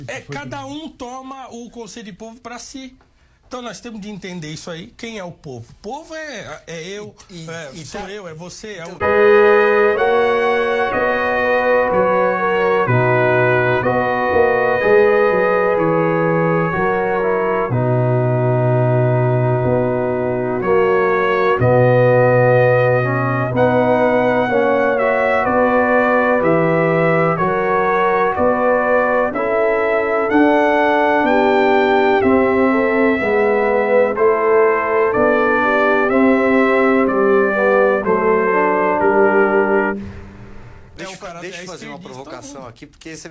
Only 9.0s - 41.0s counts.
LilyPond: <<
  \new Staff \with { instrumentName = "trumpet" } { \time 4/4 \tempo 4 = 62 dis''4 fis''4 dis''4 cis''4 | b'4 dis''2 cis''4~ | cis''4 b'2. | cis''4 dis''2 fis''4~ |
fis''8 e''8 d''4 e''4 cis''4 | d''4 e''4 fis''4 g''4 | e''2 c''4 d''4 | e''4 d''4 c''4 ais'4 | }
  \new Staff \with { instrumentName = "horn" } { \time 4/4 b'4 cis''4. b'4 ais'8 | fis'4 b'2. | ais'4 fis'2.~ | fis'2. b'4 |
cis''4 b'2 ais'4 | b'4 a'2 g'4~ | g'8 a'8 b'4 a'4. g'8~ | g'2 a'4 g'4 | }
  \new Staff \with { instrumentName = "trombone" } { \time 4/4 gis'4 fis'2. | dis'4 fis'4 gis'2 | fis'8 e'8 dis'2. | ais4 b4. cis'8 dis'4 |
cis'8 fis'4. g'4 fis'4~ | fis'4 e'4 d'2 | c'4 b4 e'4 d'4 | c'4. b8 a8 d'4. | }
  \new Staff \with { instrumentName = "tuba" } { \time 4/4 gis4 ais4 b4 fis4 | b,4 b8 ais8 gis8 fis8 e4 | fis4 b,2 b4 | fis4 b,2 b4 |
ais4 b4 e4 fis4 | b4 cis'4 d'4 b4 | c'4 gis4 a4 b4 | c'4 g4 fis4 g4 | }
>>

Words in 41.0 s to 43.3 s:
deixa o eu fa- cara deixa é eu fazer uma provocação aqui, porque esse é